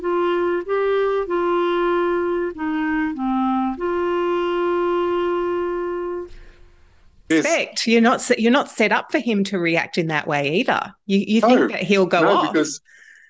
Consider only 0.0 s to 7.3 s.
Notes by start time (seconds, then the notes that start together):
0.00 F4
0.65 G4
1.26 F4
2.54 D#4
3.14 C4
3.77 F4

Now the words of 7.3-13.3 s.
is- expect, you're not you're not set up for him to react in that way either. You you No. think that he'll go no, off. because